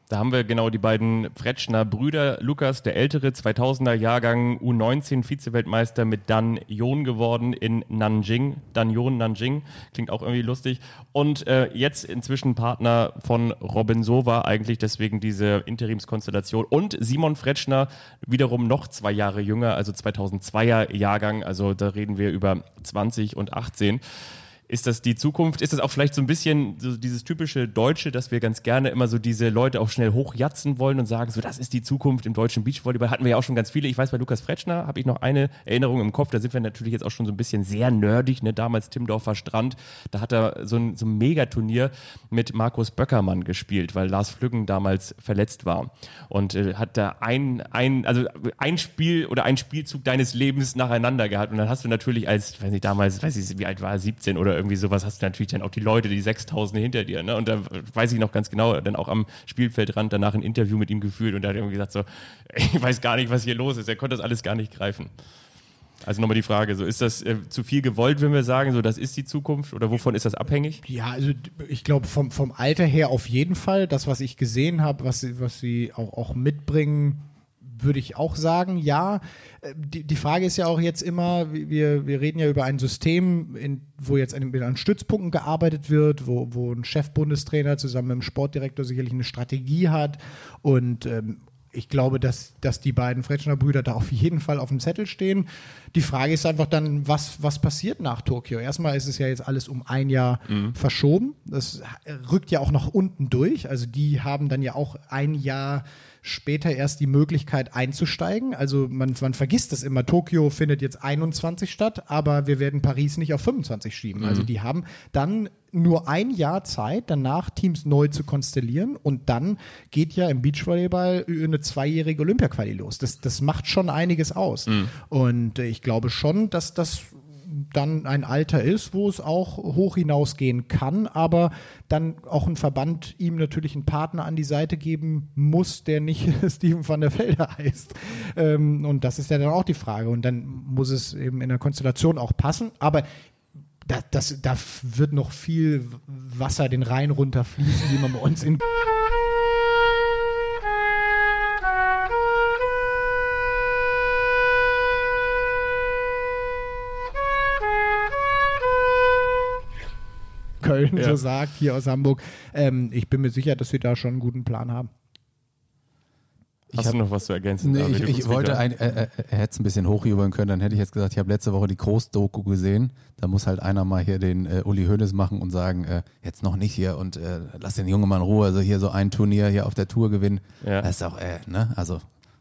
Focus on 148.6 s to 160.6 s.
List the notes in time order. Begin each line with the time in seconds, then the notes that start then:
148.60 A#4
148.85 A4
149.10 A#4
150.62 G#4
151.61 F#4
152.09 A#4
152.59 B4
157.14 C#5
157.60 G#4
158.10 C#5
158.60 B4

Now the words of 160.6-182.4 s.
Köln ja. so sagt, hier aus Hamburg. Ähm, ich bin mir sicher, dass wir da schon einen guten Plan haben. Hast hab, du noch was zu ergänzen? Nee, ich, ich wollte, ein, äh, äh, er hätte es ein bisschen hochjubeln können, dann hätte ich jetzt gesagt, ich habe letzte Woche die Großdoku gesehen, da muss halt einer mal hier den äh, Uli Hoeneß machen und sagen, äh, jetzt noch nicht hier und äh, lass den Jungen mal in Ruhe, also hier so ein Turnier hier auf der Tour gewinnen, ja. das ist auch, äh, ne, also,